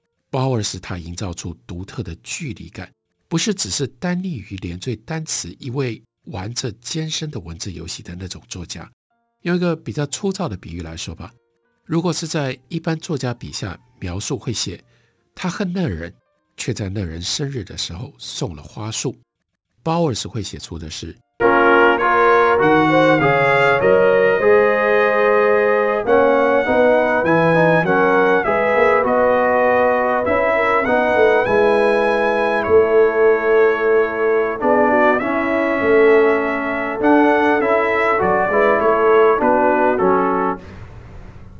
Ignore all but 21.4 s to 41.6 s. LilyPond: <<
  \new Staff \with { instrumentName = "trumpet" } { \time 4/4 \tempo 4 = 100 ais'4 cis''4 fis''4 f''4 | dis''2.~ dis''8. fis''16~ | fis''4.~ fis''16 gis''4 fis''4 e''16~ | e''8. dis''2 e''4 fis''16~ |
fis''8. gis''2 cis''4~ cis''16~ | cis''2 d''4 e''4~ | e''2 fis''4 e''4 | d''4 cis''4 b'4 a'4 | }
  \new Staff \with { instrumentName = "horn" } { \time 4/4 f'4 ais'4. c''8 cis''4~ | cis''4 c''2~ c''8. cis''16~ | cis''8. b'2 ais'4 b'16~ | b'2.~ b'16 ais'8 b'16~ |
b'2~ b'8. a'4~ a'16~ | a'2 gis'8 fis'8 e'4 | a'1~ | a'8 b'8 a'4 fis'2 | }
  \new Staff \with { instrumentName = "trombone" } { \time 4/4 cis'4 f'4 fis'4 gis'4 | ais'4 gis'2~ gis'8. cis'16~ | cis'8. dis'4 e'8 dis'8 cis'4 gis'16~ | gis'8. fis'2 e'4 dis'16~ |
dis'8. e'2.~ e'16~ | e'2 d'4 cis'4~ | cis'2 d'4 e'4 | fis'8 e'4. d'4 cis'4 | }
  \new Staff \with { instrumentName = "tuba" } { \time 4/4 ais2 dis4 cis4 | fis4 gis2~ gis8. ais16~ | ais8. b4 e4 fis4 gis16~ | gis16 ais8 b2 cis'4 b16~ |
b16 a8 gis2 a4~ a16~ | a2 b4 cis'4 | a2 d'4 cis'4 | fis8 gis8 a4 b4 fis4 | }
>>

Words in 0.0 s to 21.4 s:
鲍尔使他营造出独特的距离感，不是只是单立于连缀单词，一位玩着艰深的文字游戏的那种作家。用一个比较粗糙的比喻来说吧，如果是在一般作家笔下描述，会写他恨那人，却在那人生日的时候送了花束。鲍尔斯会写出的是